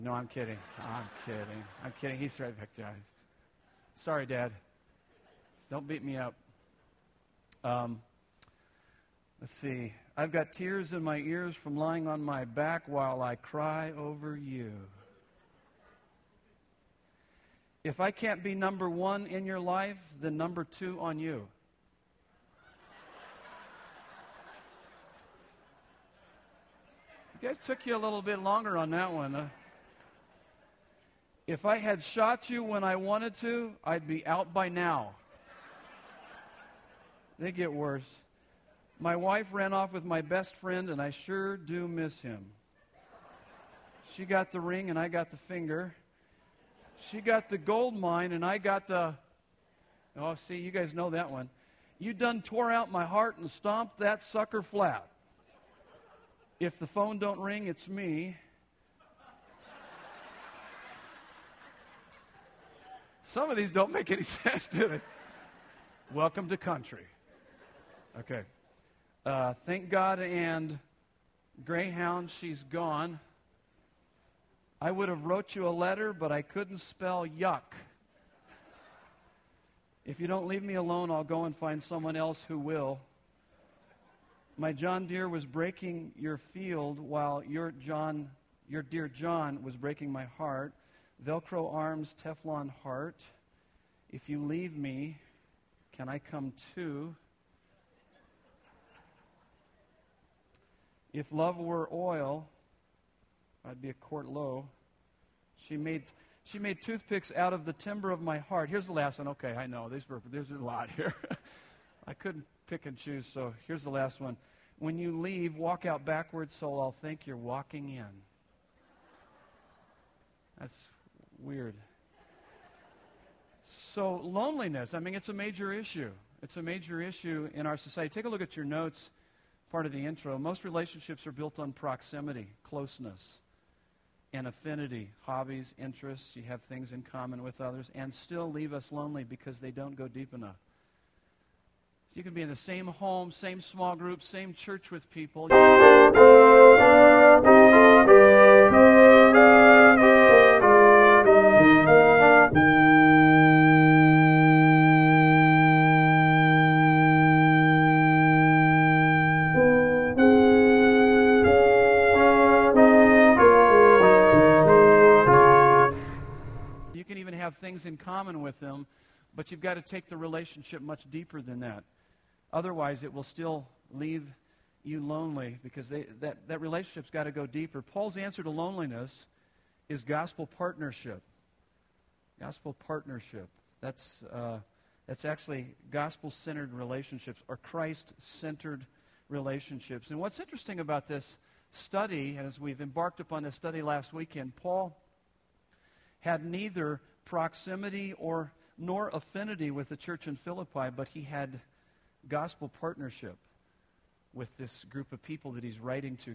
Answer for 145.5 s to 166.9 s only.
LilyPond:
<<
  \new Staff \with { instrumentName = "trumpet" } { \time 4/4 \tempo 4 = 94 c''4 f''2 dis''4 | d''4 dis''4 f''4 dis''4 | d''4 dis''4 f''4 g''4~ | g''1~ |
g''1~ | g''2. fis''4~ | fis''4 f''2 dis''4 | cis''2 c''4 cis''4 | }
  \new Staff \with { instrumentName = "horn" } { \time 4/4 g'4 c''4 d''4 g'8 a'8 | b'4 c''4 d''4 c''4 | ais'1~ | ais'1~ |
ais'1~ | ais'2. gis'4~ | gis'1 | ais'2~ ais'8 gis'4. | }
  \new Staff \with { instrumentName = "trombone" } { \time 4/4 dis'8 d'8 c'4 d'4 dis'8 f'8 | g'2 gis'4 g'4 | f'4 dis'4. d'8 dis'4~ | dis'1~ |
dis'1~ | dis'1~ | dis'2 cis'4 dis'4 | f'4 dis'2 f'4 | }
  \new Staff \with { instrumentName = "tuba" } { \time 4/4 c'8 ais8 a4 b4 c'4 | g4 c'2~ c'8 ais8 | gis4 g8 dis8 ais4 dis4~ | dis1~ |
dis1~ | dis2 b4 c'4~ | c'4 cis'2 c'4 | ais8 gis8 fis8 dis8 gis4 cis4 | }
>>